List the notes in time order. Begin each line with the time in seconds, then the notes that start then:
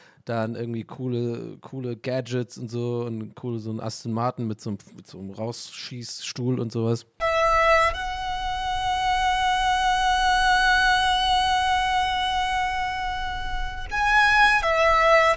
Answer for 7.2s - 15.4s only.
7.20 E5
7.93 F#5
13.91 G#5
14.62 E5